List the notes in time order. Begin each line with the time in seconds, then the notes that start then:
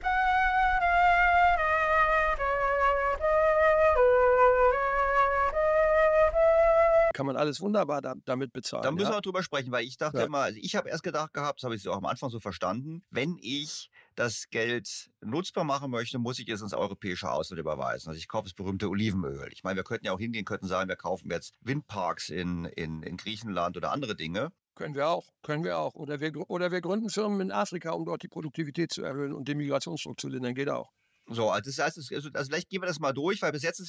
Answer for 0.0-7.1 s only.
0.03 F#5
0.80 F5
1.57 D#5
2.38 C#5
3.19 D#5
3.95 B4
4.72 C#5
5.52 D#5
6.32 E5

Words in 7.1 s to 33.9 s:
Kann man alles wunderbar da, damit bezahlen. Da müssen ja? wir drüber sprechen, weil ich dachte ja. immer, also ich habe erst gedacht gehabt, das habe ich auch am Anfang so verstanden, wenn ich das Geld nutzbar machen möchte, muss ich es ins europäische Ausland überweisen. Also ich kaufe das berühmte Olivenöl. Ich meine, wir könnten ja auch hingehen, könnten sagen, wir kaufen jetzt Windparks in, in, in Griechenland oder andere Dinge. Können wir auch, können wir auch. Oder wir, oder wir gründen Firmen in Afrika, um dort die Produktivität zu erhöhen und den Migrationsdruck zu lindern. Geht auch. So, also das heißt, also, vielleicht gehen wir das mal durch, weil bis jetzt ist